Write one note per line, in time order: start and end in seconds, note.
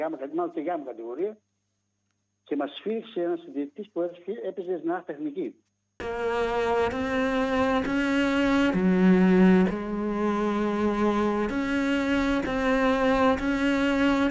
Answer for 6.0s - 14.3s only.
6.00 6.91 A#3
6.91 7.83 C4
7.85 8.73 C#4
8.73 9.65 F#3
9.69 11.49 G#3
11.49 12.42 C#4
12.45 13.38 C4
13.38 14.30 C#4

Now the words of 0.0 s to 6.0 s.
μάλλον στη γάμη κατηγορία. Και μας σφίριξε ένας διαιτητής που έπαιζε στην τεχνική